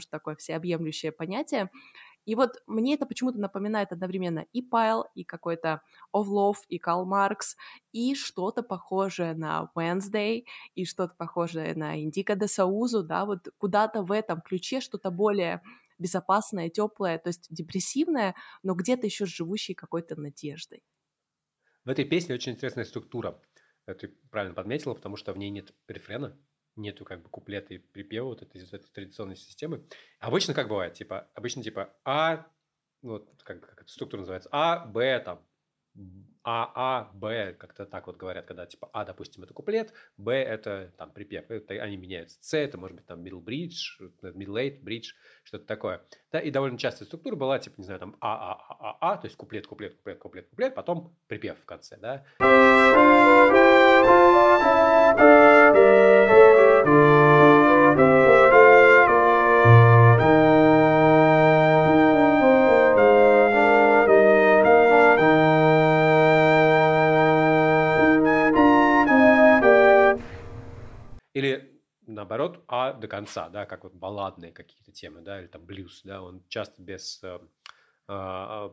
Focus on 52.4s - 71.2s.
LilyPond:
<<
  \new Staff \with { instrumentName = "trumpet" } { \time 4/4 \tempo 4 = 108 e''4 f''4 g''4 a''4~ | a''4 f''4 e''2 | d''2 e''4 f''4 | d''2 g''2~ |
g''2. f''4~ | f''4 dis''4 f''4 g''4~ | g''1~ | g''8 gis''8 ais''4 gis''4 g''4 | }
  \new Staff \with { instrumentName = "horn" } { \time 4/4 c''4. b'8 c''4. d''8 | e''4 d''2 cis''4 | a'4. b'8 c''2 | ais'1~ |
ais'2 c''2 | ais'1~ | ais'1~ | ais'2 dis''4 d''4 | }
  \new Staff \with { instrumentName = "trombone" } { \time 4/4 g'4 f'4 g'4 f'4 | e'4 a'4 ais'4 a'8 g'8 | f'2 g'4 f'4~ | f'2 dis'2~ |
dis'1 | d'4 dis'4. d'8 dis'4~ | dis'1~ | dis'4 f'4 dis'4 g'4 | }
  \new Staff \with { instrumentName = "tuba" } { \time 4/4 c'4 d'4 e'4 f'4 | cis'4 d'4 g4 a4 | d4 d'4 c'8 ais8 a4 | ais4 ais,4 dis2~ |
dis4 dis'8 d'8 c'8 ais8 gis4~ | gis4 g4 ais4 dis4~ | dis1 | dis'4 d'4 c'4 ais4 | }
>>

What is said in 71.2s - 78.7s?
Или наоборот, А до конца, да, как вот балладные какие-то темы, да, или там блюз, да, он часто без э, э,